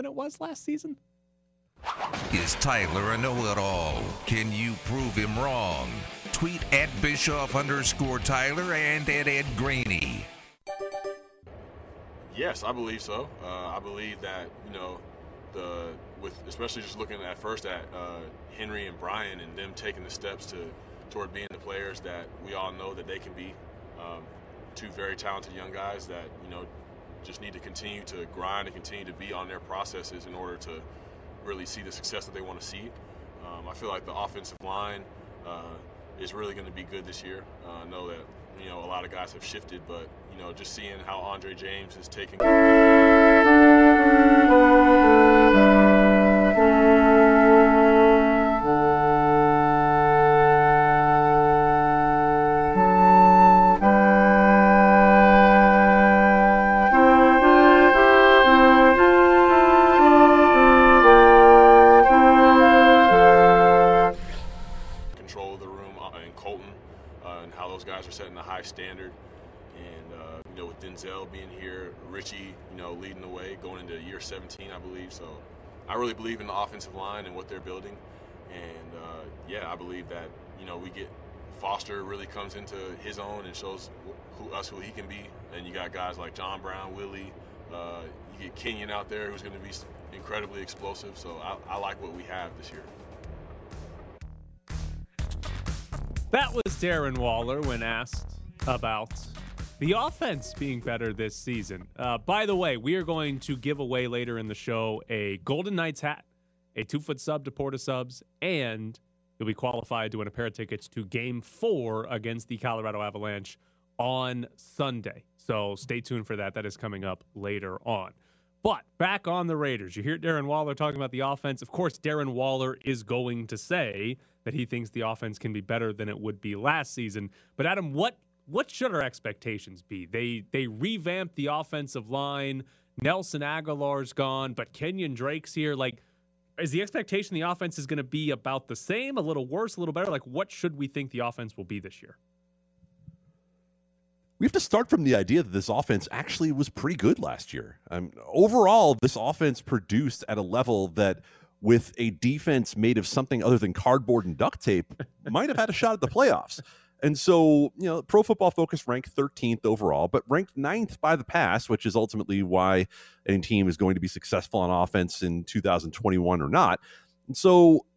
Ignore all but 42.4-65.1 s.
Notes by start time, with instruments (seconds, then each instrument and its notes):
42.40 bassoon C#4, clarinet E4, oboe A4, flute E5
43.43 bassoon D4, clarinet D4, flute F#5
43.96 bassoon C#4
44.47 bassoon B3, oboe B4
45.01 bassoon A3
45.52 bassoon G3, flute E5
46.54 bassoon A3, clarinet C#4, oboe A4
48.60 bassoon D3, clarinet D4, flute F#5
52.74 bassoon F#3, flute A5
53.79 bassoon G3, oboe B4, flute G5
56.90 bassoon C4, clarinet E4, oboe C5
57.40 bassoon D4, clarinet F4
57.92 bassoon E4, clarinet G4
58.43 bassoon C4, clarinet E4
58.95 clarinet F4, bassoon F4, flute A5
59.48 bassoon E4
59.97 bassoon D4, oboe D5
60.52 bassoon C4
61.02 bassoon A#3, flute G5
62.03 bassoon C4, clarinet E4, oboe C5
62.59 flute F5
63.09 bassoon F3, clarinet A4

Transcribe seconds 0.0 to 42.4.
it was last season? Is Tyler a know-it-all? Can you prove him wrong? Tweet at Bischoff underscore Tyler and at Ed Graney. Yes, I believe so. Uh, I believe that you know the with especially just looking at first at uh, Henry and Bryan and them taking the steps to toward being the players that we all know that they can be. Um, two very talented young guys that you know just need to continue to grind and continue to be on their processes in order to really see the success that they want to see. Um, I feel like the offensive line uh, is really going to be good this year. Uh, I know that you know a lot of guys have shifted, but you know just seeing how Andre James has taken